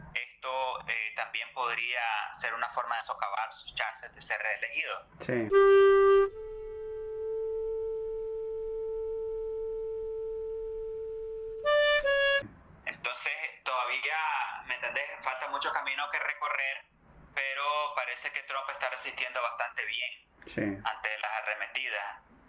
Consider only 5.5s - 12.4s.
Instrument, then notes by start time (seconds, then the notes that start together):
clarinet
5.50 G4
6.27 A4
11.63 D5
12.03 C#5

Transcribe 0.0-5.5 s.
esto eh, también podría ser una forma de socavar sus chances de ser reelegido.